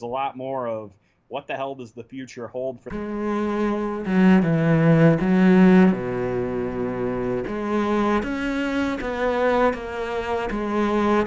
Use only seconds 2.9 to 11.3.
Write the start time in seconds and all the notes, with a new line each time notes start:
2.91 G#3
4.05 F#3
4.42 E3
5.20 F#3
5.92 B2
7.47 G#3
8.22 C#4
9.00 B3
9.73 A#3
10.50 G#3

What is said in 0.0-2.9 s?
a lot more of what the hell does the future hold for